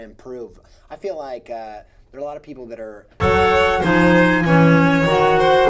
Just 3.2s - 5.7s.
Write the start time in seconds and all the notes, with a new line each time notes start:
3.20 F#3 A4 C#5 F#5
3.80 F3 D#4 C5 G#5
4.44 E3 C#4 C#5
5.05 D#3 F#4 F#5
5.38 C5